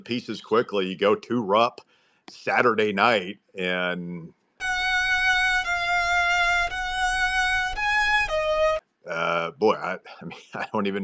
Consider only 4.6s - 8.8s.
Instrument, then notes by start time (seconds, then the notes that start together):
violin
4.60 F#5
5.64 F5
6.70 F#5
7.75 G#5
8.28 D#5